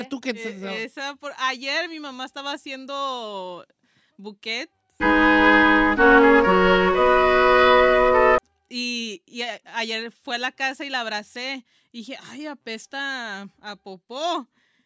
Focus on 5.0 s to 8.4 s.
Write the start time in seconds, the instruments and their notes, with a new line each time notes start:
5.00 bassoon G#3, clarinet D#4, oboe G#4, flute B4
5.96 bassoon A#3, clarinet C#4, oboe F#4, flute C#5
6.21 oboe G#4
6.43 bassoon F#3, clarinet F#4, oboe A#4
6.93 bassoon B3, oboe B4, flute D#5
8.13 oboe A4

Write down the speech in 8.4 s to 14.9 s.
y, y a- ayer fue a la casa y la abracé. Y dije, ay, apesta a popó.